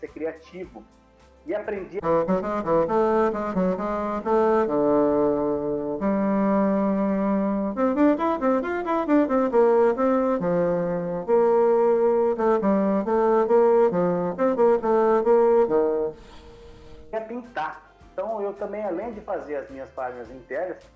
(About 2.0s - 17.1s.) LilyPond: \new Staff \with { instrumentName = "bassoon" } { \time 4/4 \tempo 4 = 136 e8 fis8 gis8 e8 a4 gis8 fis8 | gis4 a4 d2~ | d4 g2.~ | g4 c'8 d'8 e'8 c'8 f'8 e'8 |
d'8 c'8 ais4 c'4 f4~ | f4 ais2~ ais8 a8 | g4 a4 ais4 f4 | c'8 ais8 a4 ais4 dis4 | }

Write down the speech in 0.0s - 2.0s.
ser criativo e aprendi